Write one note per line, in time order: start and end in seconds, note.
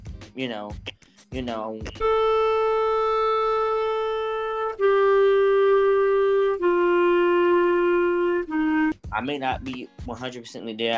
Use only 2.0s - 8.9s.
2.00 4.74 A4
4.78 6.59 G4
6.59 8.44 F4
8.47 8.92 D#4